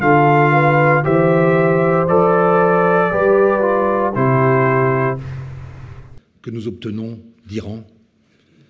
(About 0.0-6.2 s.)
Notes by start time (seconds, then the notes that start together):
0.00 D3 F4 A4 F5
0.51 B4
1.03 E3 G4 C5 E5
2.07 F3 A4 D5
3.11 G3 G4 B4
3.61 F4
4.14 C3 E4 G4 C5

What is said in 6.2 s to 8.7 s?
que nous obtenons d'Iran.